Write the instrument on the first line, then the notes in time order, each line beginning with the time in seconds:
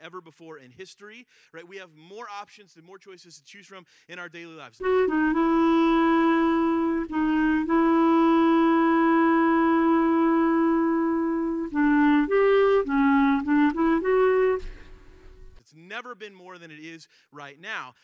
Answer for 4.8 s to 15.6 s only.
clarinet
4.80 F#4
5.08 D#4
5.32 E4
7.09 D#4
7.65 E4
11.71 D4
12.27 G4
12.84 C#4
13.43 D4
13.73 E4
14.00 F#4